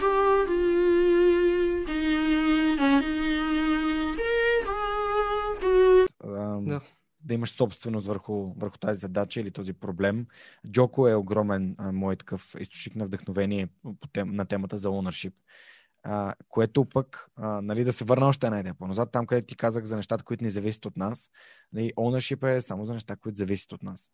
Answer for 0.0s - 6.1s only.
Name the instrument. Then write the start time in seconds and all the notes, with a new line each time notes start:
viola
0.00 G4
0.46 F4
1.87 D#4
2.77 C#4
3.00 D#4
4.18 A#4
4.64 G#4
5.61 F#4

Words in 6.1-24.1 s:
да да имаш собственост върху, върху тази задача или този проблем. Джоко е огромен а, мой такъв източник на вдъхновение по тем, на темата за ownership. А, което пък, а, нали, да се върна още една идея по-назад, там където ти казах за нещата, които не зависят от нас. Нали, ownership е само за неща, които зависят от нас.